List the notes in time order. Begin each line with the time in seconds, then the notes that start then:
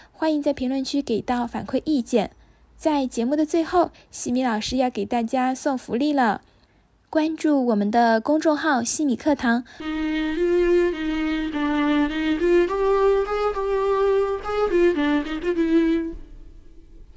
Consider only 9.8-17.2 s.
9.80 D#4
10.36 F4
10.92 D#4
11.53 D4
12.09 D#4
12.39 F4
12.68 G4
13.25 G#4
13.54 G4
14.44 G#4
14.70 F4
14.95 D4
15.25 D#4
15.42 F4
15.55 E4